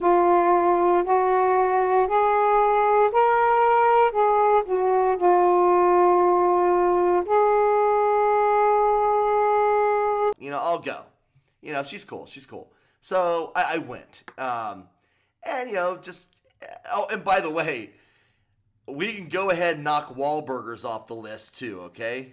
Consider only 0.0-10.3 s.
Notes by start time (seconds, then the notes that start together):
0.00 F4
1.03 F#4
2.07 G#4
3.11 A#4
4.11 G#4
4.65 F#4
5.16 F4
7.25 G#4